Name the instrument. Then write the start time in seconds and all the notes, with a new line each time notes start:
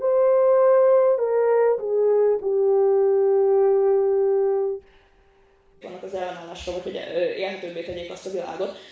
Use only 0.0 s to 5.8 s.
horn
0.00 C5
1.18 A#4
1.78 G#4
2.41 G4